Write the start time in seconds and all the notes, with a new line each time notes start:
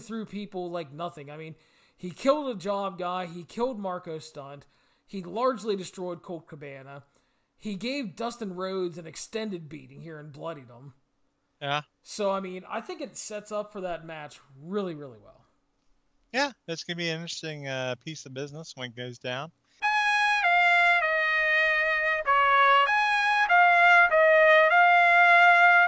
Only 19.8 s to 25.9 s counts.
19.82 G#5
20.43 F5
21.01 D#5
22.25 C#5
22.86 G#5
23.48 F5
24.10 D#5
24.70 F5